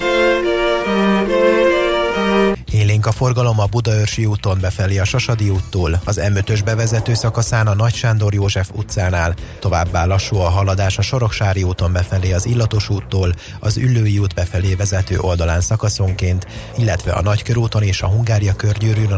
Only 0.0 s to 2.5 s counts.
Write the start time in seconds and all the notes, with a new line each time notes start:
0.00 A3 F4 C5 F5
0.42 A#3 A#4 D5
0.84 G3 G4 D#5
1.25 A3 F4 C5
1.67 A#3 D5
1.90 A#4
2.11 G3 G4 D#5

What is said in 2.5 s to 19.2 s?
Élénk a forgalom a Budaörsi úton befelé a Sasadi úttól, az M5-ös bevezető szakaszán a Nagy Sándor József utcánál, továbbá lassú a haladás a Soroksári úton befelé az Illatos úttól, az Üllői út befelé vezető oldalán szakaszonként, illetve a Nagykörúton és a Hungária körgyűrűn a